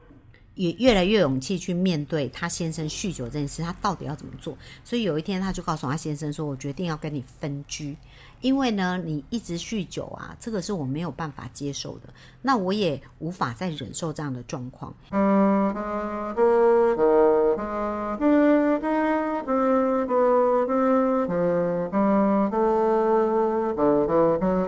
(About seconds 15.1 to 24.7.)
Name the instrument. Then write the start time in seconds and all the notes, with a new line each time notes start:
bassoon
15.12 G3
15.73 G#3
16.35 A#3
16.96 D#3
17.56 G#3
18.18 D4
18.81 D#4
19.46 C4
20.07 B3
20.67 C4
21.27 F3
21.91 G3
22.50 A3
23.76 D3
24.06 E3
24.40 F#3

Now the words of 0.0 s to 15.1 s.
也越来越勇气去面对他先生酗酒这件事，他到底要怎么做？所以有一天，他就告诉他先生说：“我决定要跟你分居，因为呢，你一直酗酒啊，这个是我没有办法接受的，那我也无法再忍受这样的状况，